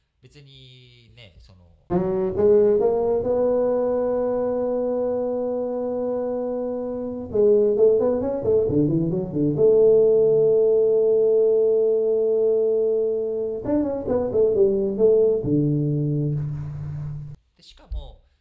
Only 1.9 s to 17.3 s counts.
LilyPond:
\new Staff \with { instrumentName = "tuba" } { \time 4/4 \tempo 4 = 133 fis4 gis4 ais4 b4~ | b1~ | b1 | gis4 a8 b8 cis'8 a8 d8 e8 |
fis8 d8 a2.~ | a1~ | a2 d'8 cis'8 b8 a8 | g4 a4 d2 | }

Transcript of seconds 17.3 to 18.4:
でしかも、